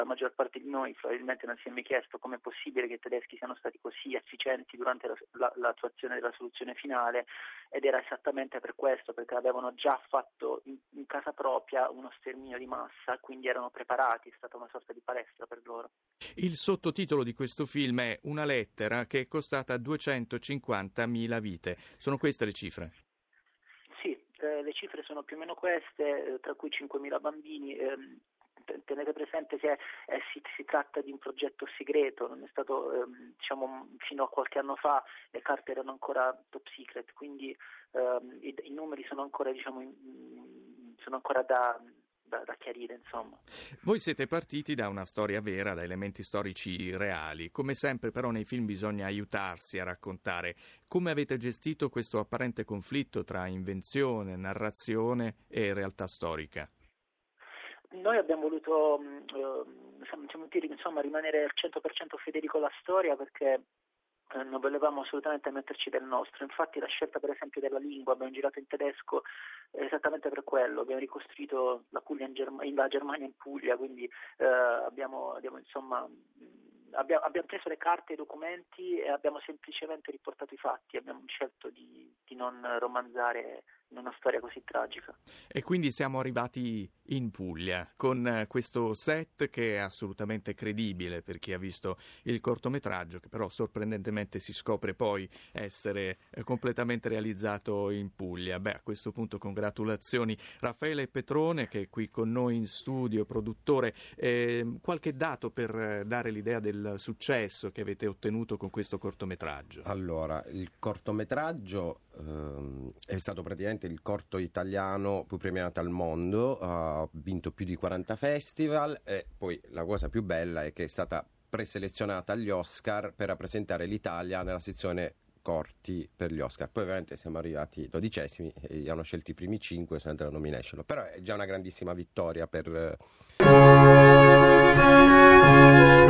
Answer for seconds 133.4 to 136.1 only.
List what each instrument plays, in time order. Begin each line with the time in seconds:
133.40 double bass C#3, cello F4, saxophone G#4, violin C#5
134.74 double bass C#4, saxophone C#5, violin G#5
135.08 cello F#4
135.40 double bass C#3, cello F4
135.77 saxophone B4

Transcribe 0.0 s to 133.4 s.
maggior parte di noi probabilmente non si è mai chiesto come è possibile che i tedeschi siano stati così efficienti durante la, la, l'attuazione della soluzione finale ed era esattamente per questo, perché avevano già fatto in, in casa propria uno sterminio di massa, quindi erano preparati, è stata una sorta di palestra per loro. Il sottotitolo di questo film è Una lettera che è costata 250.000 vite. Sono queste le cifre? Sì, eh, le cifre sono più o meno queste, eh, tra cui 5.000 bambini. Eh, tenete presente che eh, si, si, tratta di un progetto segreto, non è stato, ehm, diciamo, fino a qualche anno fa le carte erano ancora top secret, quindi ehm, i, i, numeri sono ancora, diciamo, in, sono ancora da, da, da, chiarire, insomma. Voi siete partiti da una storia vera, da elementi storici reali. Come sempre, però, nei film bisogna aiutarsi a raccontare. Come avete gestito questo apparente conflitto tra invenzione, narrazione e realtà storica? Noi abbiamo voluto eh, insomma, rimanere al 100% fedeli con la storia perché eh, non volevamo assolutamente metterci del nostro, infatti la scelta per esempio della lingua, abbiamo girato in tedesco esattamente per quello, abbiamo ricostruito la, Germ- la Germania in Puglia, quindi eh, abbiamo, abbiamo, insomma, abbiamo, abbiamo, preso le carte e i documenti e abbiamo semplicemente riportato i fatti, abbiamo scelto di, di non romanzare in una storia così tragica. E quindi siamo arrivati in Puglia con eh, questo set che è assolutamente credibile per chi ha visto il cortometraggio, che però sorprendentemente si scopre poi essere eh, completamente realizzato in Puglia. Beh, a questo punto congratulazioni Raffaele Petrone che è qui con noi in studio, produttore. Eh, qualche dato per eh, dare l'idea del successo che avete ottenuto con questo cortometraggio? Allora, il cortometraggio ehm, è stato praticamente il corto italiano più premiato al mondo. Ha vinto più di 40 festival e poi la cosa più bella è che è stata preselezionata agli Oscar per rappresentare l'Italia nella sezione corti per gli Oscar. Poi ovviamente siamo arrivati dodicesimi e hanno scelto i primi cinque senza la nomination. Però è già una grandissima vittoria per,